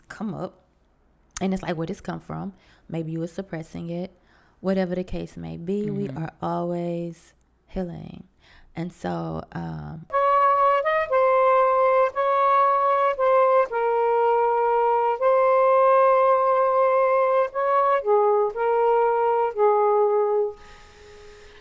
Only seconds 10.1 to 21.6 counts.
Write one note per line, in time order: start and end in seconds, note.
10.10 10.83 C#5
10.83 11.09 D#5
11.09 12.11 C5
12.13 13.16 C#5
13.16 13.68 C5
13.70 15.19 A#4
15.19 17.49 C5
17.52 18.01 C#5
18.01 18.52 G#4
18.53 19.53 A#4
19.53 20.56 G#4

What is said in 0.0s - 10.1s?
come up. And it's like, where this come from? Maybe you were suppressing it. Whatever the case may be, we Mhm. are always healing. And so um,